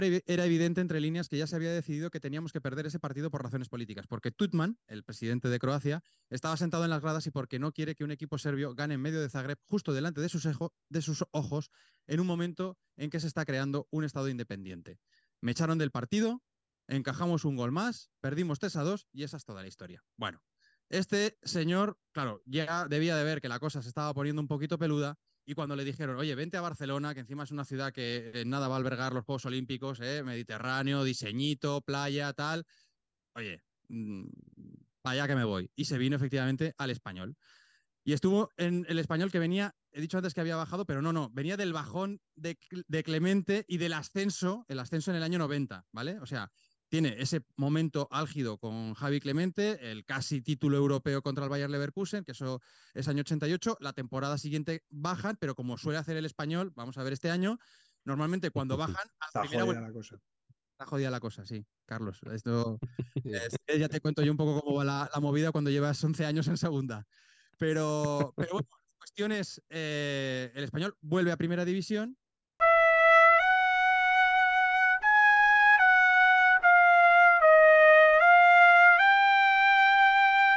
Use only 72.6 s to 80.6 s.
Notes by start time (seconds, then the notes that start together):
72.60 E5
73.39 F#5
75.01 G#5
75.78 F#5
76.62 F5
77.40 D#5
78.20 F5
78.98 G5